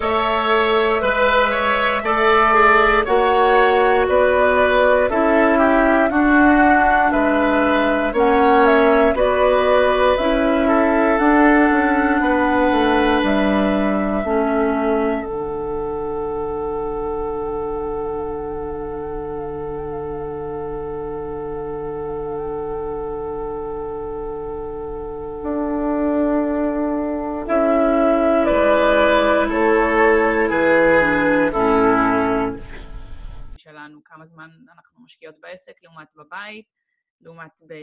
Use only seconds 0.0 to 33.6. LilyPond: <<
  \new Staff \with { instrumentName = "flute" } { \time 4/4 \tempo 4 = 59 e''2. fis''4 | d''4 e''4 fis''4 e''4 | fis''8 e''8 d''4 e''4 fis''4~ | fis''4 e''2 fis''4~ |
fis''1~ | fis''1~ | fis''2. e''4 | d''4 cis''4 b'4 a'4 | }
  \new Staff \with { instrumentName = "oboe" } { \time 4/4 cis''4 b'8 cis''8 d''4 cis''4 | b'4 a'8 g'8 fis'4 b'4 | cis''4 b'4. a'4. | b'2 a'2~ |
a'1~ | a'1~ | a'1 | b'4 a'4 gis'4 e'4 | }
  \new Staff \with { instrumentName = "clarinet" } { \time 4/4 a'4 b'4 a'8 gis'8 fis'4~ | fis'4 e'4 d'2 | cis'4 fis'4 e'4 d'4~ | d'2 cis'4 d'4~ |
d'1~ | d'1~ | d'2. e'4~ | e'2~ e'8 d'8 cis'4 | }
  \new Staff \with { instrumentName = "bassoon" } { \time 4/4 a4 gis4 a4 ais4 | b4 cis'4 d'4 gis4 | ais4 b4 cis'4 d'8 cis'8 | b8 a8 g4 a4 d4~ |
d1~ | d1~ | d4 d'2 cis'4 | gis4 a4 e4 a,4 | }
>>